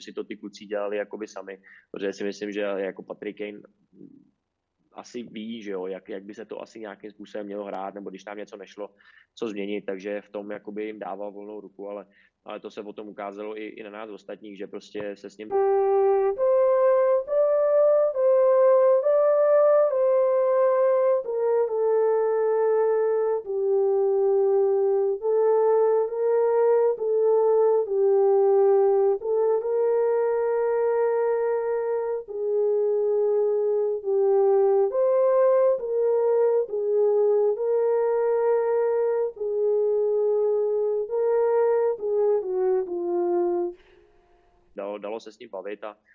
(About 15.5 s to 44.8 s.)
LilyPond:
\new Staff \with { instrumentName = "horn" } { \time 4/4 \tempo 4 = 68 g'4 c''4 d''4 c''4 | d''4 c''4. ais'8 a'4~ | a'4 g'2 a'4 | ais'4 a'4 g'4. a'8 |
ais'2. gis'4~ | gis'4 g'4 c''4 ais'4 | gis'4 ais'2 gis'4~ | gis'4 ais'4 gis'8 fis'8 f'4 | }